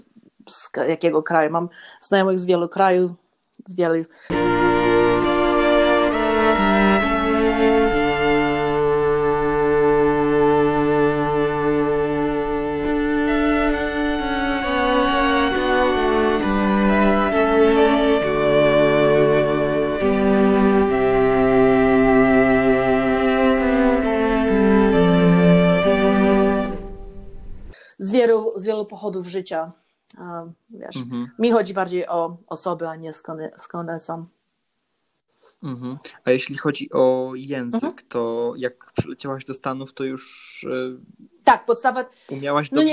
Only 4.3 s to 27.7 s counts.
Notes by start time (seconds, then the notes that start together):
4.30 A#2 D4 F4 A#4
5.23 A#3 D5
6.11 A3 A#4 E5
6.57 G3
7.00 A3 C#4 A4
7.46 F5
7.90 D3 D4
8.80 F#5
12.85 D4
13.27 E5
13.72 F#5
14.19 C#4
14.61 B3 C#4 C#5
15.09 A#3
15.50 B3 D4 F#4
15.94 A3
16.42 G3 B4
16.88 E5
17.31 A3 C#4 A4
17.76 D5
18.20 D3 A3 F#4
19.99 G3 B3 G4
20.88 C3 C4 E5
23.13 C4
23.59 B3
24.02 A3 A4
24.49 G3
24.91 F3 D5
25.81 G3 B3 G4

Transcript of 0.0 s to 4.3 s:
z k- jakiego kraju. Mam znajomych z wielu krajów, z wielu,